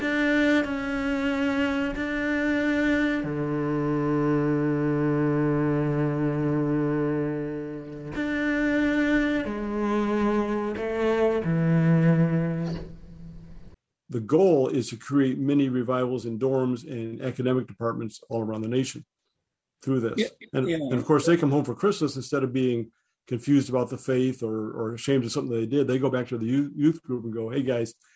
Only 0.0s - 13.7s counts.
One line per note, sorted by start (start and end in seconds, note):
0.00 0.64 D4
0.64 1.94 C#4
1.95 3.23 D4
3.23 8.13 D3
8.15 9.44 D4
9.44 10.75 G#3
10.76 11.42 A3
11.44 12.74 E3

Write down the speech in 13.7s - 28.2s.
the goal is to create mini revivals in dorms and academic departments all around the nation through this. Yeah, and, yeah. and, of course, they come home for Christmas instead of being confused about the faith or, or ashamed of something they did. They go back to the youth, youth group and go, hey, guys,